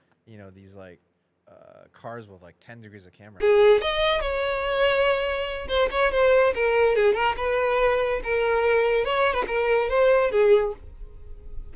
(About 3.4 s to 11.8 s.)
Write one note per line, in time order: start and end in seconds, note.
3.40 3.81 G#4
3.81 4.20 D#5
4.20 5.67 C#5
5.68 5.89 C5
5.90 6.11 C#5
6.11 6.53 C5
6.55 6.95 A#4
6.95 7.14 G#4
7.14 7.35 A#4
7.36 8.20 B4
8.23 9.05 A#4
9.05 9.34 C#5
9.34 9.44 B4
9.47 9.89 A#4
9.89 10.31 C5
10.31 10.73 G#4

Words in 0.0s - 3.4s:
you know these like uh, cars with like 10 degrees of camber.